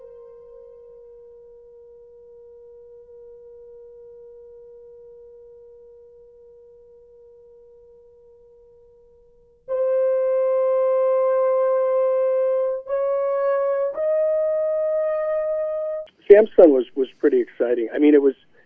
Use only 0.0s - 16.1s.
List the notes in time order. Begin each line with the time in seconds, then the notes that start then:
0.00 A#4
9.68 C5
12.86 C#5
13.94 D#5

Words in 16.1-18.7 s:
Samsun was was pretty exciting. I mean, it was.